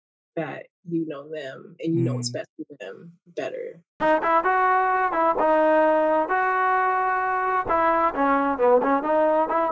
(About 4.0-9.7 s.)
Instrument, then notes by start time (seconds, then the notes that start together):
trombone
4.00 D#4
4.22 E4
4.44 F#4
5.12 E4
5.39 D#4
6.28 F#4
7.68 E4
8.15 C#4
8.58 B3
8.82 C#4
9.03 D#4
9.48 E4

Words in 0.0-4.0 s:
that you know them and you know what's Mm. best for them better